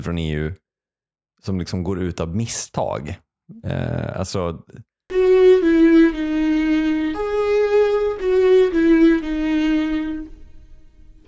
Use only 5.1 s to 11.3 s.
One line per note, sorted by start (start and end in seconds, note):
5.10 5.62 F#4
5.62 6.13 E4
6.13 7.14 D#4
7.14 8.18 G#4
8.19 8.71 F#4
8.71 9.22 E4
9.22 10.25 D#4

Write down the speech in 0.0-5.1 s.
från EU som liksom går ut av misstag. Eh, alltså,